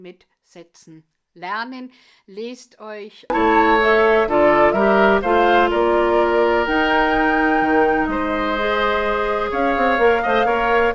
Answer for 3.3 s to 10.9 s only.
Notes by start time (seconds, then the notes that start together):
3.30 A3 E4 C#5 A5
3.80 A4 E5
4.26 D3 F4 A4 D5
4.72 G3 G4 A#4 E5
5.22 A3 F4 C5 F5
5.70 A#3 A#4 D5
6.65 D#4 G5
7.61 D#3
8.06 G#3 C5 D#5
8.58 G#4
9.50 C#4 C#5 F5
9.77 C4
9.98 A#3 A#4
10.22 A3 C5 D#5
10.45 A#3 A#4 C#5